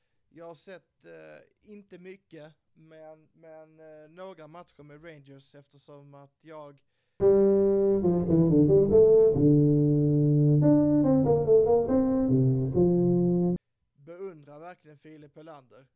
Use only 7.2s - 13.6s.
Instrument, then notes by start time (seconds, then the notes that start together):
tuba
7.20 G3
8.03 F3
8.29 E3
8.49 D3
8.67 G3
8.90 A3
9.34 D3
10.61 D4
11.03 C4
11.25 A#3
11.45 A3
11.66 A#3
11.88 C4
12.29 C3
12.74 F3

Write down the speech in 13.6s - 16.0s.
beundrar verkligen Filip Helander.